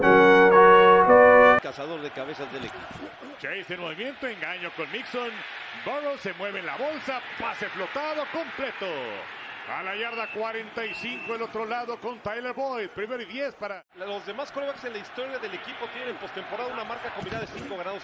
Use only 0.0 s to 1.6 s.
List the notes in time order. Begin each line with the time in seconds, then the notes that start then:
0.00 F#3 C#4 A#4 F#5
0.50 F#4 C#5
1.06 B3 B4 D5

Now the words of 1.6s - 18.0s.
cazador de cabezas del equipo. Chase en movimiento, engaño con Nixon. Burrow se mueve en la bolsa, pase flotado completo. A la yarda 45 el otro lado con Tyler Boyd. Primero y 10 para... Los demás corebacks en la historia del equipo tienen en postemporada una marca combinada de 5 ganados,